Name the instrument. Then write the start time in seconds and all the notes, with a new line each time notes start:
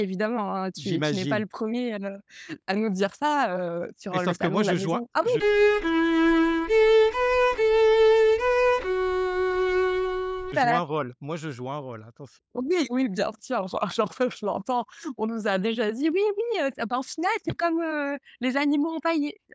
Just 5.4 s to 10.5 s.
violin
5.40 G#4
5.83 E4
6.68 A4
7.12 B4
7.57 A4
8.38 B4
8.83 F#4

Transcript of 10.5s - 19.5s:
joue un rôle. Moi je joue un rôle. Attention. Oui, oui, bien sûr. Genre, je l'entends. On nous a déjà dit oui, oui. Euh, bah, au final, c'est comme euh, les animaux empaillés.